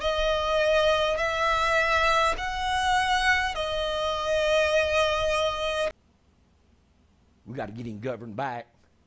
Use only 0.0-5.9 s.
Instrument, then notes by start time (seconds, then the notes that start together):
violin
0.00 D#5
1.17 E5
2.37 F#5
3.55 D#5